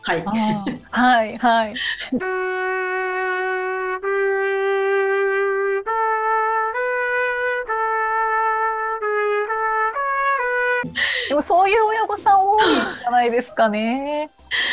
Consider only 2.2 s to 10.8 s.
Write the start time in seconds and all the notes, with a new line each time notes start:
2.20 F#4
4.03 G4
5.86 A4
6.73 B4
7.68 A4
9.01 G#4
9.47 A4
9.94 C#5
10.38 B4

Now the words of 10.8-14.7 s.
でもそういう親御さん多いんじゃないですかね。